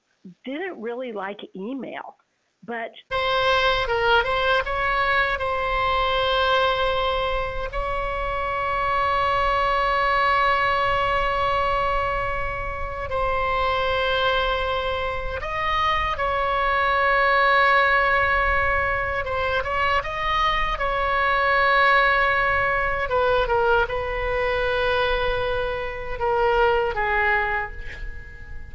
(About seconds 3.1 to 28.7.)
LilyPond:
\new Staff \with { instrumentName = "oboe" } { \time 4/4 \tempo 4 = 78 c''4 ais'8 c''8 cis''4 c''4~ | c''2 cis''2~ | cis''1~ | cis''4 c''2. |
dis''4 cis''2.~ | cis''4 c''8 cis''8 dis''4 cis''4~ | cis''2 b'8 ais'8 b'4~ | b'2 ais'4 gis'4 | }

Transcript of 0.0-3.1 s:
didn't really like email. But